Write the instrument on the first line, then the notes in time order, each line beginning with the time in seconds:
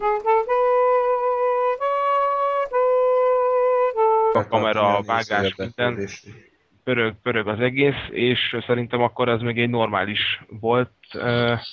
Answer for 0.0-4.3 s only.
saxophone
0.00 G#4
0.23 A4
0.46 B4
1.78 C#5
2.70 B4
3.93 A4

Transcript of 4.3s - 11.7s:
a kamera, vágás, minden. Pörög, pörög az egész, és szerintem akkor az még egy normális volt uh,